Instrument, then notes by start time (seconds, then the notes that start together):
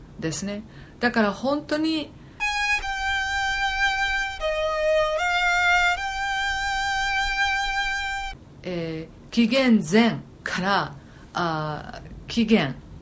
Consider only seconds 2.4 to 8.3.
violin
2.40 G#5
2.82 G5
4.40 D#5
5.18 F5
5.96 G5